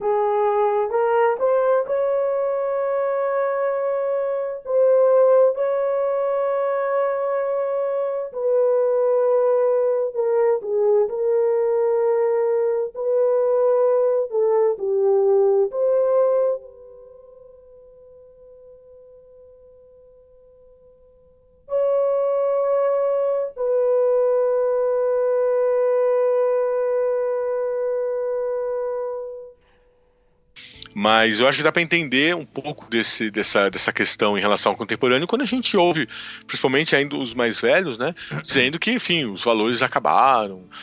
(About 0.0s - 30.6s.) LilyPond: \new Staff \with { instrumentName = "horn" } { \time 4/4 \tempo 4 = 65 gis'4 ais'8 c''8 cis''2~ | cis''4 c''4 cis''2~ | cis''4 b'2 ais'8 gis'8 | ais'2 b'4. a'8 |
g'4 c''4 b'2~ | b'2.~ b'8 cis''8~ | cis''4. b'2~ b'8~ | b'1 | }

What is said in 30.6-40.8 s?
mas eu acho que dá para entender um pouco desse, dessa, dessa questão em relação ao contemporâneo quando a gente ouve, principalmente ainda os mais velhos, né, dizendo que, enfim, os valores acabaram,